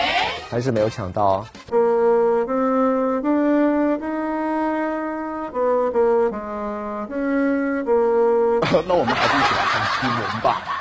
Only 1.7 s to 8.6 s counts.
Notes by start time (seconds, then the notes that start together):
1.70 A#3
2.46 C4
3.22 D4
3.99 D#4
5.52 B3
5.92 A#3
6.30 G#3
7.08 C#4
7.85 A#3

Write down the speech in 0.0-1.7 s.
还是没有抢到？